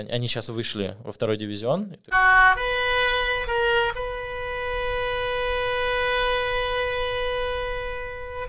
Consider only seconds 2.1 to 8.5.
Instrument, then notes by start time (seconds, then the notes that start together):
oboe
2.11 F#4
2.56 B4
3.47 A#4
3.95 B4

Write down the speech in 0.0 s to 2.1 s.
они, они сейчас вышли во второй дивизион, то